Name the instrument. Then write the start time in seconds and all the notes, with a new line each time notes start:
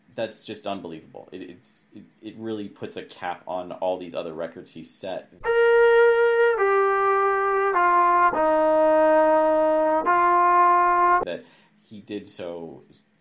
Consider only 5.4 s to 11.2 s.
trombone
5.44 A#4
6.57 G4
7.74 F4
8.33 D#4
10.05 F4